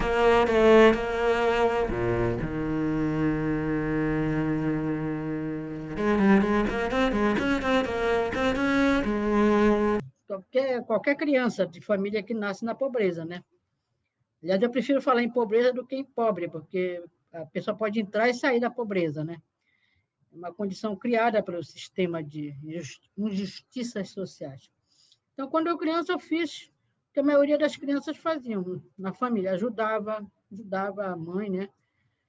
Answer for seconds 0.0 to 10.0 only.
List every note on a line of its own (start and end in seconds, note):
0.00 0.47 A#3
0.47 0.94 A3
0.94 1.89 A#3
1.90 2.37 A#2
2.41 5.97 D#3
5.97 6.18 G#3
6.18 6.41 G3
6.41 6.65 G#3
6.69 6.91 A#3
6.91 7.12 C4
7.12 7.35 G#3
7.38 7.61 C#4
7.61 7.84 C4
7.84 8.32 A#3
8.34 8.55 C4
8.55 9.03 C#4
9.04 9.99 G#3